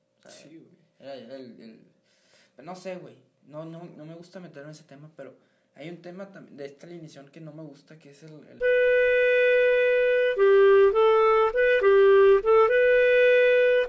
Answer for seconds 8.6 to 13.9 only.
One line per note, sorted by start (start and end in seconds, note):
8.60 10.36 B4
10.37 10.92 G4
10.92 11.51 A4
11.53 11.81 B4
11.81 12.40 G4
12.43 12.69 A4
12.69 13.86 B4